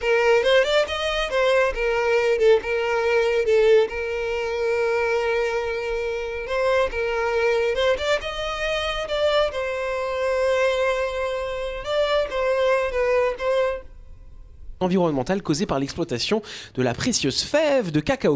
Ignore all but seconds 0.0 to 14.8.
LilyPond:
\new Staff \with { instrumentName = "violin" } { \time 4/4 \tempo 4 = 139 ais'4 c''8 d''8 dis''4 c''4 | ais'4. a'8 ais'2 | a'4 ais'2.~ | ais'2. c''4 |
ais'2 c''8 d''8 dis''4~ | dis''4 d''4 c''2~ | c''2.~ c''8 d''8~ | d''8 c''4. b'4 c''4 | }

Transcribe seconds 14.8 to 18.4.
environnemental causé par l'exploitation de la précieuse fève de cacao.